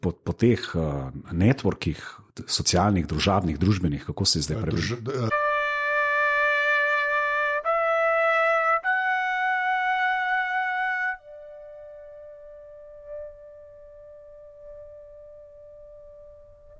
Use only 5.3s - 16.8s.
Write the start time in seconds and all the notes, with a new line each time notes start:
5.30 D5
7.64 E5
8.83 F#5
11.18 D5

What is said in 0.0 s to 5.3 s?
po, po teh uh, networkih, socialnih, družabnih, družbenih, kako se zdaj prebiva.